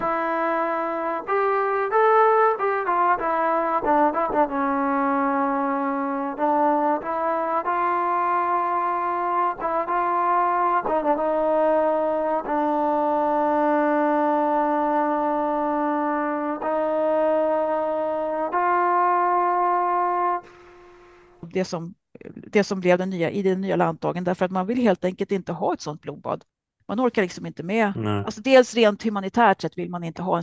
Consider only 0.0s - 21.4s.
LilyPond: \new Staff \with { instrumentName = "trombone" } { \time 4/4 \tempo 4 = 94 e'2 g'4 a'4 | g'8 f'8 e'4 d'8 e'16 d'16 cis'4~ | cis'2 d'4 e'4 | f'2. e'8 f'8~ |
f'4 dis'16 d'16 dis'2 d'8~ | d'1~ | d'2 dis'2~ | dis'4 f'2. | }